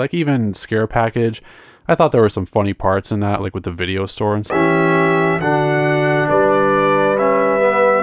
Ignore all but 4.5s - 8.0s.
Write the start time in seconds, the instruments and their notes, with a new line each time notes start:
4.50 tuba E3, trombone C#4, horn G4, trumpet E5
5.39 tuba D3, trombone D4, horn F#4, trumpet F#5
6.29 tuba G3, horn B4, trumpet D5
7.18 trombone C#4, trumpet E5
7.59 trombone B3